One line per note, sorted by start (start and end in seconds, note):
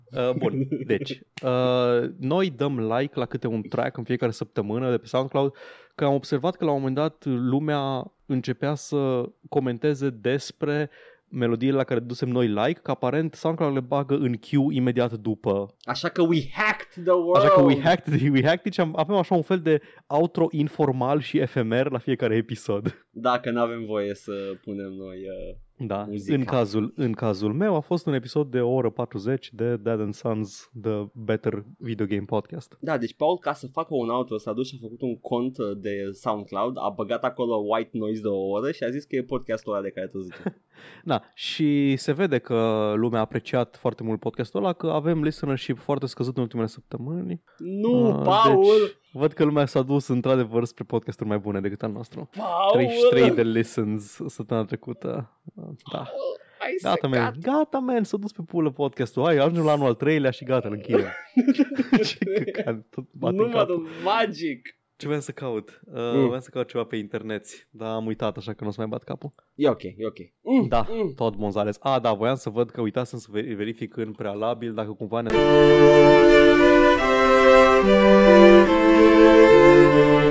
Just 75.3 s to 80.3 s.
75.30 76.19 D3
75.30 76.97 F4
75.30 76.56 A4
75.30 76.96 D5
76.19 76.98 D4
76.59 77.00 B4
76.96 77.81 C4
76.96 78.23 G4
76.96 77.80 E5
77.03 77.84 C5
77.81 78.65 G3
77.81 78.66 B4
77.81 78.66 D5
78.26 78.67 F4
78.66 79.50 A3
78.66 79.50 E4
78.66 80.31 A4
78.66 80.31 C5
79.50 80.31 D3
79.50 79.91 F4
79.91 80.31 D4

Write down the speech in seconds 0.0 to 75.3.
Uh, bun, deci, uh, noi dăm like la câte un track în fiecare săptămână de pe SoundCloud, că am observat că la un moment dat lumea începea să comenteze despre melodiile la care dusem noi like, că aparent SoundCloud le bagă în queue imediat după. Așa că we hacked the world. Așa că we hacked, we hacked deci am, avem așa un fel de outro informal și efemer la fiecare episod. Dacă nu avem voie să punem noi... Uh... Da, Muzica. în cazul, în cazul meu a fost un episod de o oră 40 de Dad and Sons, The Better Video Game Podcast. Da, deci Paul, ca să facă un outro, s-a dus și a făcut un cont uh, de SoundCloud, a băgat acolo white noise de o oră și a zis că e podcastul ăla de care tu zici. Da, și se vede că lumea a apreciat foarte mult podcastul ăla, că avem listenership foarte scăzut în ultimele săptămâni. nu, Ah, Paul! Deci, văd că lumea s-a dus într-adevăr spre podcasturi mai bune decât al nostru. Paul! 33 de listens săptămâna trecută. Da. Ai Gata, man. secat. Gata, man. S-a dus pe pulă podcastul. Hai, ajungem la anul al treilea și gata, îl închidem. Ce căcat, tot bate în cap. Numărul magic. Ce vreau să caut? Uh, Mm. Vreau să caut ceva pe internet, dar am uitat, așa că nu o să mai bat capul. E ok, e ok. Mm, Da, mm. tot Gonzales. A, da, voiam să văd că uitasem să veri- verific în prealabil dacă cumva ne-a